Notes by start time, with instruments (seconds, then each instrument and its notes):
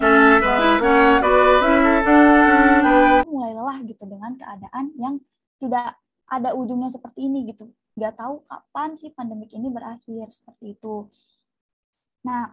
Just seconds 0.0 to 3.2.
0.00 bassoon A3, clarinet C#4, oboe A4, flute E5
0.41 bassoon G#3, clarinet B3, oboe B4
0.59 clarinet E4
0.79 bassoon A#3, clarinet C#4, oboe C#5, flute F#5
1.20 bassoon B3, clarinet F#4, oboe B4, flute D5
1.60 bassoon C#4, clarinet E4, flute E5
1.83 oboe A4
2.03 clarinet D4, bassoon D4, flute F#5
2.46 bassoon C#4
2.82 bassoon B3, oboe B4, flute G5